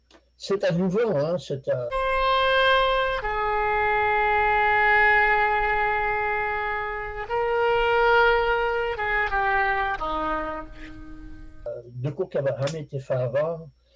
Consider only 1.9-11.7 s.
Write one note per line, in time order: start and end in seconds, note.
1.90 3.22 C5
3.22 7.27 G#4
7.28 8.97 A#4
8.97 9.30 G#4
9.30 9.97 G4
9.98 10.65 D#4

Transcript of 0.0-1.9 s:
c'était nouveau, hein? c'était